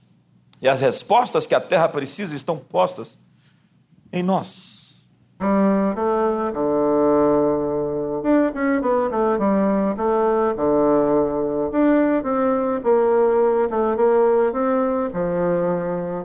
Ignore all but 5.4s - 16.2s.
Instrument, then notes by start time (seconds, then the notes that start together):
bassoon
5.40 G3
5.95 A3
6.53 D3
8.22 D4
8.54 C#4
8.81 B3
9.10 A3
9.38 G3
9.97 A3
10.56 D3
11.71 D4
12.23 C4
12.83 A#3
13.69 A3
13.96 A#3
14.52 C4
15.13 F3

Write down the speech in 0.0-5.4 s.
E as respostas que a terra precisa estão postas em nós,